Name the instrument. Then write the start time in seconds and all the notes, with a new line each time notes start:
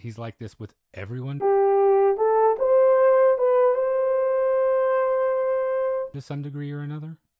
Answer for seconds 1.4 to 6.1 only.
horn
1.40 G4
2.17 A4
2.58 C5
3.37 B4
3.75 C5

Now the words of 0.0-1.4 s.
he's like this with everyone